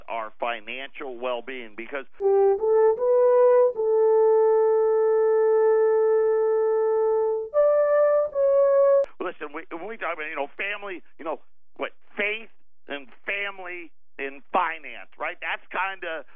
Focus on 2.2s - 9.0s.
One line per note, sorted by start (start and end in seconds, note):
2.20 2.58 G4
2.59 2.97 A4
2.97 3.73 B4
3.75 7.52 A4
7.52 8.28 D5
8.32 9.04 C#5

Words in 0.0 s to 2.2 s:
our financial well-being. Because